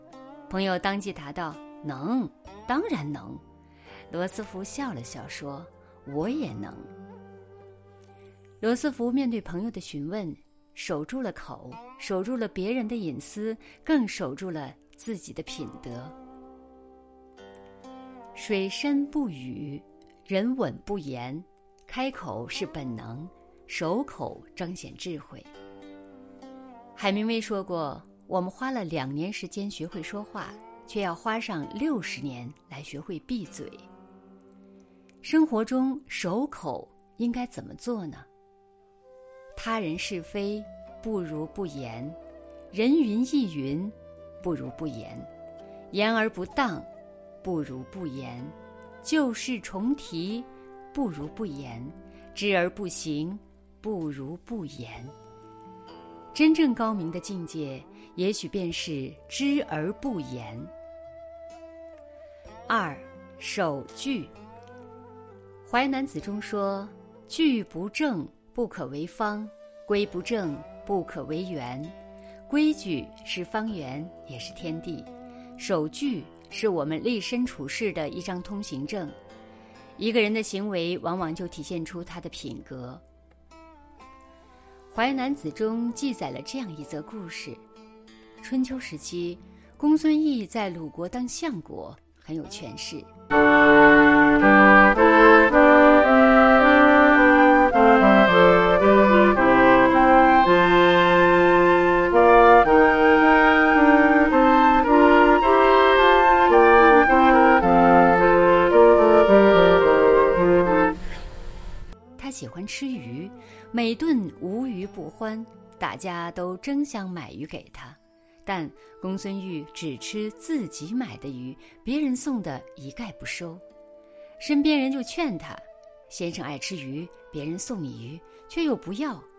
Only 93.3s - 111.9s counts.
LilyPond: <<
  \new Staff \with { instrumentName = "flute" } { \time 4/4 \tempo 4 = 109 a'2 b'4 c''4 | d''4 e''4 d''4 g''4 | f''8 e''8 d''2 c''4 | g''4 a''2. |
f''4 g''2. | a''4 ais''2 a''4 | g''2 f''4 c''4 | d''2 c''2 | }
  \new Staff \with { instrumentName = "oboe" } { \time 4/4 fis'2 g'4 a'4 | g'1 | c''2 b'4 g'4 | c''1 |
d''4 ais'2. | c''4 ais'4 c''2 | d''4 c''8 ais'8 a'2 | ais'2.~ ais'8 a'8 | }
  \new Staff \with { instrumentName = "clarinet" } { \time 4/4 d'2. e'4 | d'4 c'4 d'2 | c'4 a'4 g'8 f'8 e'4~ | e'4 f'2.~ |
f'4 dis'2.~ | dis'4 f'4 g'4. f'8~ | f'8 e'16 d'16 e'4 c'4 f'4~ | f'4 g'2 f'8 dis'8 | }
  \new Staff \with { instrumentName = "bassoon" } { \time 4/4 d2 g4 a4 | b4 c'2 b4 | a8 g8 f4 g4 c4 | c'4 f2. |
ais4 dis4 dis'4 d'4 | c'4 d'4 e'4 f'4 | ais4 c'4 f2 | ais8 a8 g8 f8 dis4 f4 | }
>>